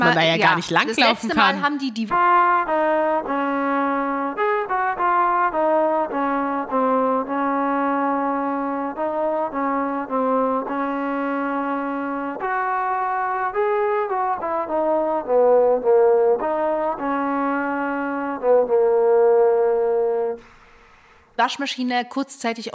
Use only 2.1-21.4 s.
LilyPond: \new Staff \with { instrumentName = "trombone" } { \time 4/4 \tempo 4 = 105 f'4 dis'4 cis'2 | gis'8 fis'8 f'4 dis'4 cis'4 | c'4 cis'2. | dis'4 cis'4 c'4 cis'4~ |
cis'2 fis'2 | gis'4 fis'8 e'8 dis'4 b4 | ais4 dis'4 cis'2~ | cis'8 b8 ais2. | }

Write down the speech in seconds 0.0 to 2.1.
man Mal, da ja, gar nicht Das langlaufen letzte kann. Mal haben die die